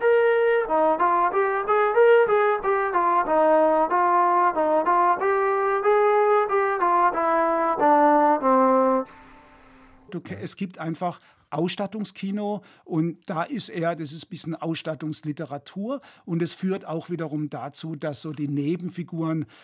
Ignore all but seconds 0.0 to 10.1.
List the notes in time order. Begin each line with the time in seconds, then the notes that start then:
0.00 A#4
0.68 D#4
0.99 F4
1.32 G4
1.67 G#4
1.94 A#4
2.27 G#4
2.63 G4
2.93 F4
3.26 D#4
3.89 F4
4.54 D#4
4.85 F4
5.20 G4
5.83 G#4
6.49 G4
6.80 F4
7.13 E4
7.79 D4
8.40 C4